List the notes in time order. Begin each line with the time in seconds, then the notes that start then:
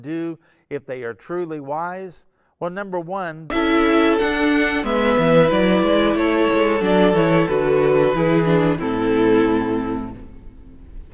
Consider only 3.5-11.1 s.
3.50 C#4 E4 A4 E5
4.18 D4 F#5
4.83 G#3 B3 B4 E5
5.17 E3
5.47 F#3 E4 D5
5.82 G#3
6.14 A3 A4 C#5
6.53 G#3
6.81 F#3 D4 D5
7.13 E3 E4 C#5
7.48 D3 F#4 B4
8.13 E3 E4 G#4
8.45 D4
8.78 A2 C4 E4 A4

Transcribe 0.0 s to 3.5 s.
do if they are truly wise? Well, number one,